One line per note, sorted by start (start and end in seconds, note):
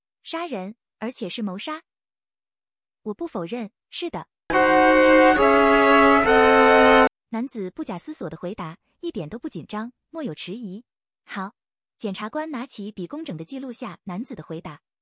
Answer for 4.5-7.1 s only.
4.50 5.36 D#4
4.50 5.37 F#4
4.50 5.34 C5
4.50 5.39 F#5
5.34 6.24 C#4
5.34 6.22 G#4
5.34 6.20 C#5
5.34 6.25 E5
6.24 7.07 C4
6.24 7.07 A4
6.24 7.07 D#5
6.24 7.07 F#5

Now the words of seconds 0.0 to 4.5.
杀人，而且是谋杀。我不否认，是的。